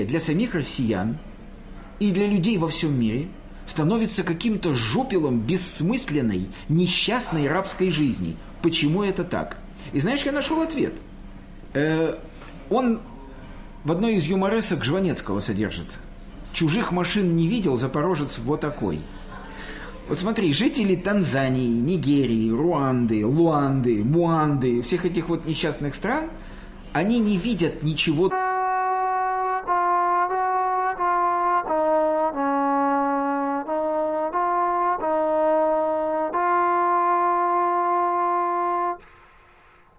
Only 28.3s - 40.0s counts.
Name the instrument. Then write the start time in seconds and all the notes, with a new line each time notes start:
trombone
28.30 F#4
29.66 F4
30.29 F#4
30.97 F4
31.67 D#4
32.33 C#4
33.65 D#4
34.32 F4
35.00 D#4
36.32 F4